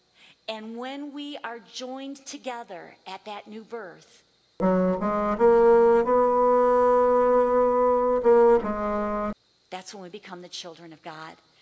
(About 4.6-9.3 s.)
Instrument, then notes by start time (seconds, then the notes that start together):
bassoon
4.60 F#3
5.00 G#3
5.38 A#3
6.04 B3
8.22 A#3
8.63 G#3